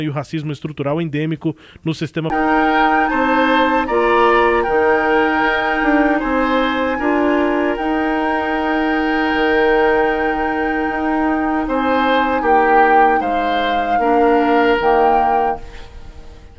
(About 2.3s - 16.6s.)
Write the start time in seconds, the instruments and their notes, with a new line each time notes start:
2.30 bassoon D#4, clarinet D#4, oboe A#4, flute G5
3.07 bassoon C4, oboe C5, flute A5
3.85 bassoon A#3, clarinet F4, oboe D5, flute A#5
4.62 bassoon D#3, clarinet D#4, oboe A#4, flute G5
5.41 bassoon D#4
5.82 bassoon D4
6.19 bassoon C4, oboe C5, flute G#5
6.98 bassoon D4, clarinet F4, oboe A#4
7.76 bassoon D#4, clarinet D#4, flute G5
9.34 bassoon D#3
10.88 bassoon D#4
11.67 bassoon C4, oboe C5, flute G#5
12.41 bassoon A#3, oboe G4, flute G5
13.20 bassoon G#3, oboe C5, flute F5
13.98 bassoon A#3, clarinet D4, oboe A#4
14.80 bassoon D#3, clarinet A#3, flute G5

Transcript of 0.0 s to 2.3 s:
e o racismo estrutural endêmico no sistema